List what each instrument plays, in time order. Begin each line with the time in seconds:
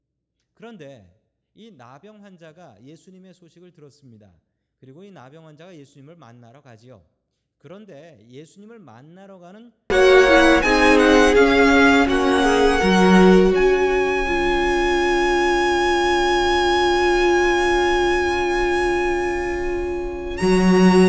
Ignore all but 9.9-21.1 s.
9.90 cello A#3, viola F#4, violin C#5 F#5
10.28 viola E4
10.61 cello C4, viola D#4, violin G#4 G#5
10.98 violin F#5
11.35 cello C#4, viola C#4, violin F5
12.06 cello A#3, violin F#4 F#5
12.43 violin G#4
12.79 cello F#3, viola F#4, violin A#4
13.50 cello C#4, violin C#5 G#5
14.27 viola F4
20.37 cello F#3, viola F#4, violin A#5